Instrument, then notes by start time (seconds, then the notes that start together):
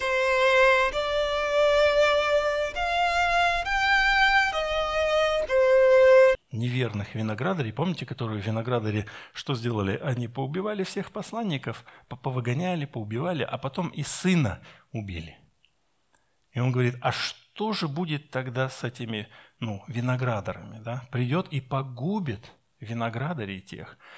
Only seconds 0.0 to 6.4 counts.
violin
0.00 C5
0.92 D5
2.75 F5
3.64 G5
4.52 D#5
5.48 C5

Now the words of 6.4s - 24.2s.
неверных виноградарей. Помните, которые виноградари что сделали? Они поубивали всех посланников, повыгоняли, поубивали, а потом и сына убили. И он говорит, а что же будет тогда с этими ну, виноградарами? Да? Придет и погубит виноградарей тех